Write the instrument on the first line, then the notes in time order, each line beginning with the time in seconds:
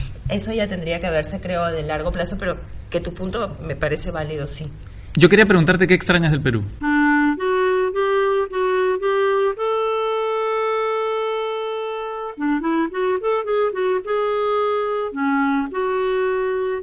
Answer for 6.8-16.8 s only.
clarinet
6.81 D4
7.37 F#4
7.92 G4
8.49 F#4
8.99 G4
9.56 A4
12.37 D4
12.60 E4
12.91 F#4
13.20 A4
13.44 G#4
13.72 F#4
14.04 G#4
15.12 C#4
15.71 F#4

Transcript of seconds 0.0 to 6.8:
eso ya tendría que verse, creo, de largo plazo, pero que tu punto me parece válido, sí. Yo quería preguntarte qué extrañas del Perú.